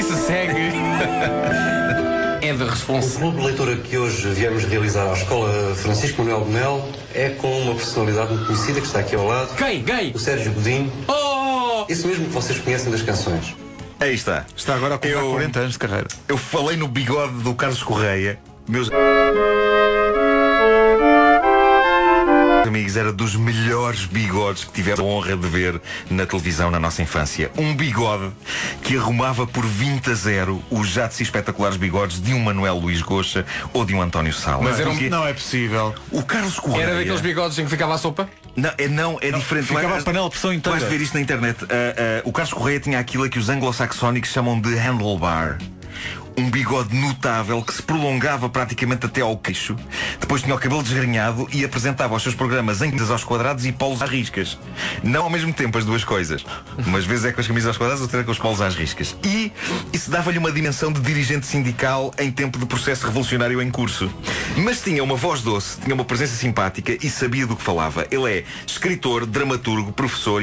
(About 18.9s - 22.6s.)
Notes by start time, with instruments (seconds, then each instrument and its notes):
18.90 bassoon C#3, clarinet G#4, oboe C#5, flute E5
19.33 bassoon G#3, oboe C5, flute D#5
20.12 bassoon C#4, oboe C#5, flute E5
20.57 bassoon A3, clarinet A4
20.97 bassoon D4, oboe D5, flute F5
21.39 bassoon E4, clarinet G4, oboe C5, flute G5
21.82 clarinet F4, bassoon F4, flute A5
22.05 bassoon E4
22.25 bassoon D4, oboe B4, flute G5
22.47 flute F5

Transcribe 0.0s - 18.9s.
se segue é de O responsa. clube de leitura que hoje viemos realizar à Escola Francisco Manuel de Mel é com uma personalidade muito conhecida que está aqui ao lado, Quem? Quem? o Sérgio Godinho, Oh! esse mesmo que vocês conhecem das canções. Aí está. Está agora a completar Eu- 40 anos de carreira. Eu falei no bigode do Carlos Correia. Meus